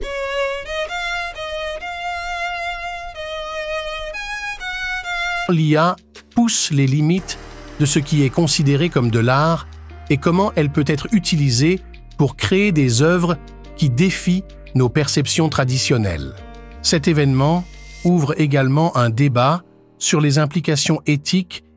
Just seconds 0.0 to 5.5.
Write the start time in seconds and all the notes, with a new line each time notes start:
0.02 C#5
0.65 D#5
0.88 F5
1.35 D#5
1.80 F5
3.14 D#5
4.13 G#5
4.60 F#5
5.03 F5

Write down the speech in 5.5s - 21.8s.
l'IA pousse les limites de ce qui est considéré comme de l'art et comment elle peut être utilisée pour créer des œuvres qui défient nos perceptions traditionnelles. Cet événement ouvre également un débat sur les implications éthiques